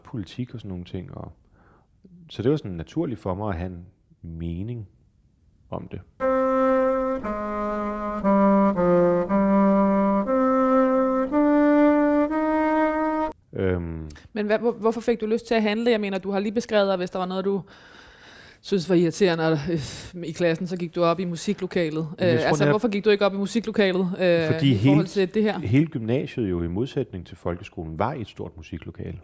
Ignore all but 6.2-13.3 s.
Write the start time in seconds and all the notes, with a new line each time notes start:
6.20 C4
7.23 G#3
8.22 G3
8.74 F3
9.28 G3
10.25 C4
11.30 D4
12.29 D#4